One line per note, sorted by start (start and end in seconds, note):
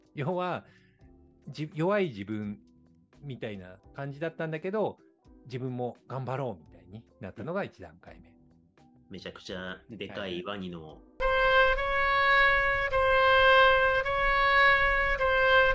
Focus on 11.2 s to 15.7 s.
11.20 11.76 C5
11.76 12.91 C#5
12.91 14.04 C5
14.04 15.18 C#5
15.18 15.74 C5